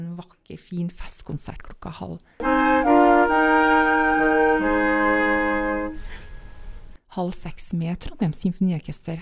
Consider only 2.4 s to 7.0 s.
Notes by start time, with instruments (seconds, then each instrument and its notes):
2.40 bassoon C4, clarinet D#4, oboe C5, flute G#5
2.83 bassoon D4, clarinet F4, oboe A#4, flute F5
3.27 bassoon D#4, clarinet D#4, flute G5
4.17 bassoon D#3
4.59 bassoon G#3, oboe G#4, flute C5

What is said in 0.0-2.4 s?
en vakker, fin festkonsert klokka halv,